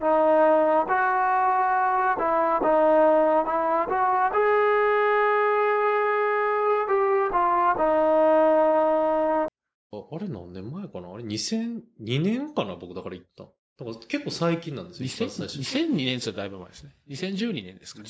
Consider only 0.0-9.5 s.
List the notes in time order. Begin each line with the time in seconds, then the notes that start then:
0.00 D#4
0.88 F#4
2.18 E4
2.63 D#4
3.45 E4
3.89 F#4
4.33 G#4
6.87 G4
7.32 F4
7.78 D#4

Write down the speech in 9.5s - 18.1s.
ああれ何年前かな？あれ2002年かな僕だから行った。だから結構最近なんですよ。一番最初2002年ってだいぶ前ですね。2012年ですかね。